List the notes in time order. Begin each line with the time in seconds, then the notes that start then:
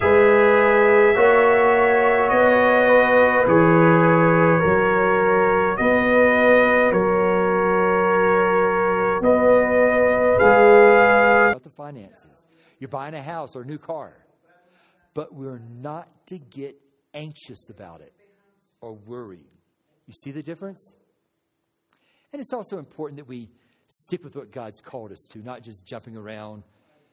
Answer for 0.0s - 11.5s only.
0.00 G#3 G#4 B4 E5
1.15 A#3 F#4 C#5
2.29 B3 D#5
2.88 B4
3.47 E3 G#4 C#5
4.59 F#3 F#4 A#4
5.76 B3 B4 D#5
6.91 F#3 A#4 C#5
9.20 B3 B4 D#5
10.37 G#3 G#4 F5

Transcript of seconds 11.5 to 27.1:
out the finances. You're buying a house or a new car. But we're not to get anxious about it or worried. You see the difference? And it's also important that we stick with what God's called us to, not just jumping around,